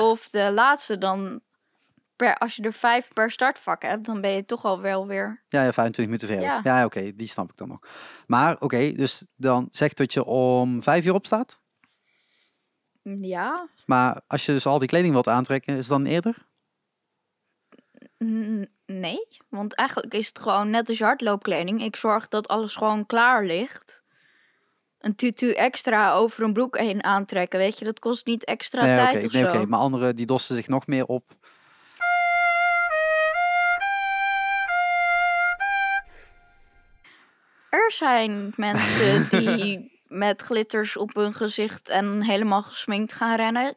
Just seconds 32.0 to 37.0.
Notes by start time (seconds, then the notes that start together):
32.00 F5
32.89 D#5
33.33 F5
33.80 G5
34.67 F5
35.59 G5